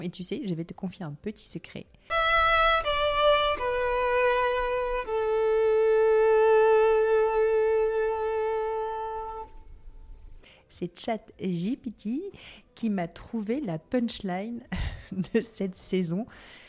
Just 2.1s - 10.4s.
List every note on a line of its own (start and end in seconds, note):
2.10 2.83 E5
2.84 3.57 D5
3.58 5.05 B4
5.05 9.44 A4